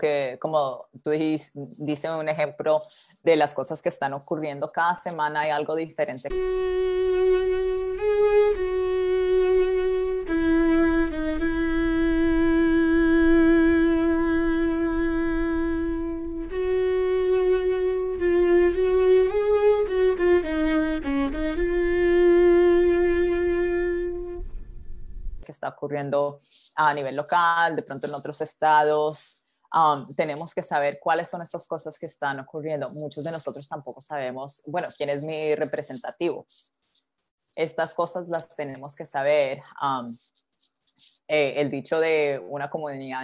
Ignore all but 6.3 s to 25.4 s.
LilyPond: \new Staff \with { instrumentName = "viola" } { \time 4/4 \tempo 4 = 106 fis'2. gis'4 | fis'2. e'4~ | e'8 dis'8 e'2.~ | e'1~ |
e'2 fis'2~ | fis'4 f'4 fis'4 gis'4 | fis'8 f'8 dis'4 cis'8 dis'8 f'4~ | f'1 | }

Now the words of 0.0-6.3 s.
que, como tú diste un ejemplo de las cosas que están ocurriendo cada semana, hay algo diferente